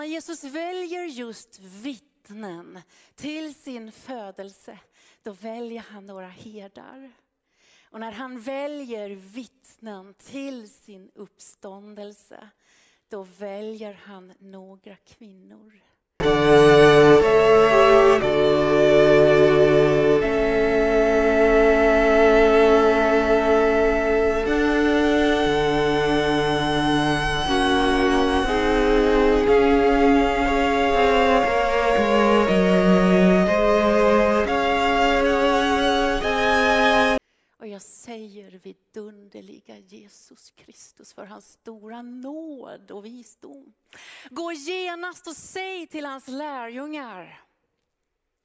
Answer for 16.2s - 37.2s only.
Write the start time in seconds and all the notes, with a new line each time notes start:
16.20 D3 A4 D5 F#5
17.20 A3 C#5 E5
17.70 G4
18.19 D3 F#4 A4 D5
20.20 A3 C#4 E5
24.45 D4 F#5
25.45 D3
27.46 A#3 C#4 F#4
28.43 C4 D#4 G#4
29.46 C#4 F5
30.45 G#4 C#5
30.93 C4
31.45 A#3 A#4
31.97 G#3
32.46 F#3 D#5
33.43 G#3 G#4 C5
34.44 C#4 C#5 F5
35.25 F#5
36.20 C4 D#5 G#5